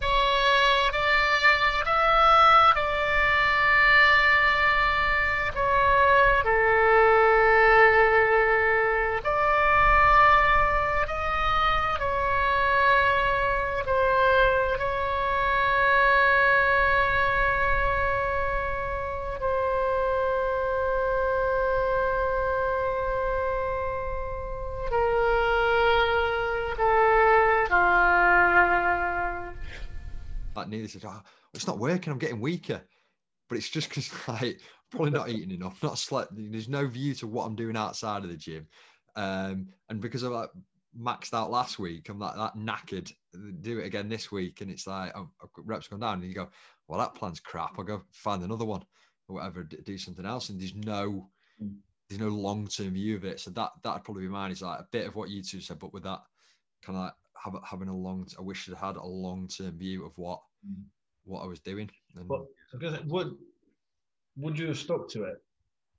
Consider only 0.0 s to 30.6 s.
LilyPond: \new Staff \with { instrumentName = "oboe" } { \time 4/4 \tempo 4 = 65 cis''4 d''4 e''4 d''4~ | d''2 cis''4 a'4~ | a'2 d''2 | dis''4 cis''2 c''4 |
cis''1~ | cis''4 c''2.~ | c''2. ais'4~ | ais'4 a'4 f'2 | }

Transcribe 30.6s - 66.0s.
Like Neely said, oh, it's not working. I'm getting weaker. But it's just because like probably not eating enough, not slept. There's no view to what I'm doing outside of the gym. Um, and because I like maxed out last week, I'm like that knackered. Do it again this week, and it's like oh, reps gone down, and you go, well, that plan's crap. I'll go find another one or whatever, do something else. And there's no mm. there's no long term view of it. So that that'd probably be mine. Is like a bit of what you two said, but with that kind of like have, having a long. I wish I'd had a long term view of what mm. what I was doing. And, but would would you have stuck to it,